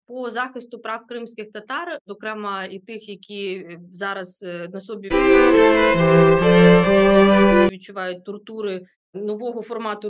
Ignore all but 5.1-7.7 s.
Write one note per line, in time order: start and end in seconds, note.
5.10 5.32 C4
5.10 5.97 E4
5.10 5.51 G4
5.10 6.40 C5
5.32 5.53 B3
5.51 5.94 A3
5.51 5.73 A4
5.74 5.96 B4
5.94 6.37 E3
5.94 6.41 G4
5.94 7.27 C5
6.40 6.83 F3
6.40 6.83 A4
6.40 7.69 D5
6.83 7.69 G3
6.83 7.49 G4
7.28 7.69 B4
7.50 7.69 F4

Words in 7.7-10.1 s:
відчувають тортури нового формату